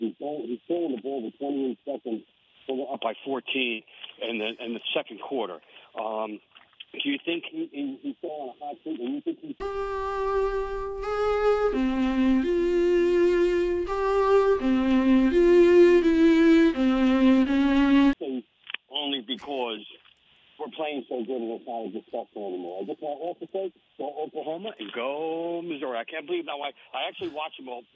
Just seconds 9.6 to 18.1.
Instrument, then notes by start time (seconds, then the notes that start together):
viola
9.60 G4
11.03 G#4
11.73 C4
12.43 F4
13.87 G4
14.60 C4
15.31 F4
16.02 E4
16.74 C4
17.46 C#4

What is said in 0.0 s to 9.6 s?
He's, throwing, he's throwing the ball with 28 seconds up by 14 in the in the second quarter. Um, do you think he, he, he's still on a hot seat, and you think he